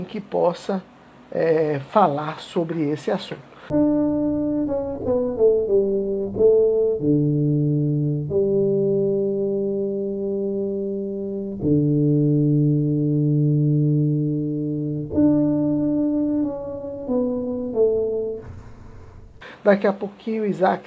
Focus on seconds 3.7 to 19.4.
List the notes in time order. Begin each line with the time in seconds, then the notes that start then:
3.70 D4
4.67 C#4
5.05 B3
5.37 A3
5.67 G3
6.37 A3
6.99 D3
8.29 G3
11.62 D3
15.13 D4
16.43 C#4
17.07 B3
17.73 A3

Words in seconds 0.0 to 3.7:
que possa é, falar sobre esse assunto.